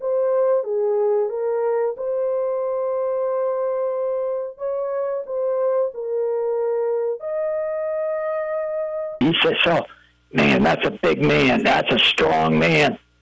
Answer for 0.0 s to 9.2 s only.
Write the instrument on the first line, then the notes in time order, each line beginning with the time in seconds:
horn
0.00 C5
0.64 G#4
1.29 A#4
1.97 C5
4.57 C#5
5.25 C5
5.94 A#4
7.20 D#5